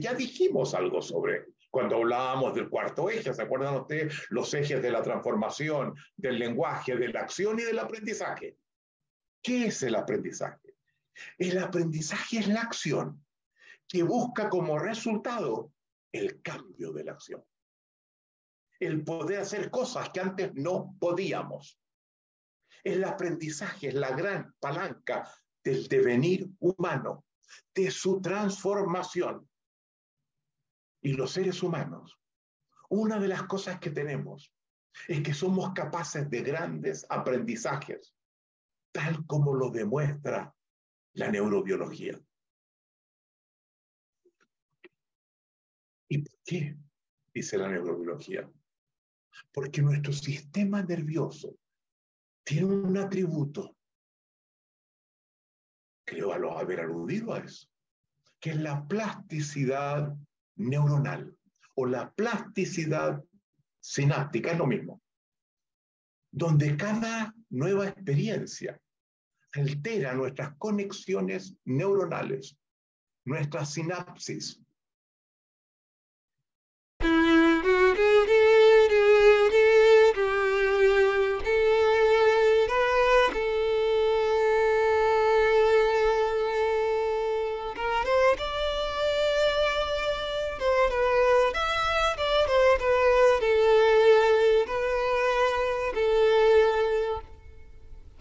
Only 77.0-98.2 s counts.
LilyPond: \new Staff \with { instrumentName = "violin" } { \time 4/4 \tempo 4 = 95 e'4 fis'8 gis'8 a'4 gis'4 | a'4 g'2 a'4~ | a'4 b'4 a'2~ | a'1~ |
a'4 ais'8 c''8 d''2~ | d''4. c''8 b'4 e''4 | d''8 c''8 b'4 a'2 | b'2 a'2 | }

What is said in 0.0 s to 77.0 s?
Ya dijimos algo sobre cuando hablábamos del cuarto eje, ¿se acuerdan ustedes? Los ejes de la transformación, del lenguaje, de la acción y del aprendizaje. ¿Qué es el aprendizaje? El aprendizaje es la acción que busca como resultado el cambio de la acción. El poder hacer cosas que antes no podíamos. El aprendizaje es la gran palanca del devenir humano, de su transformación y los seres humanos, una de las cosas que tenemos es que somos capaces de grandes aprendizajes, tal como lo demuestra la neurobiología. ¿Y por qué? Dice la neurobiología. Porque nuestro sistema nervioso tiene un atributo, creo haber aludido a eso, que es la plasticidad neuronal o la plasticidad sináptica, es lo mismo, donde cada nueva experiencia altera nuestras conexiones neuronales, nuestras sinapsis.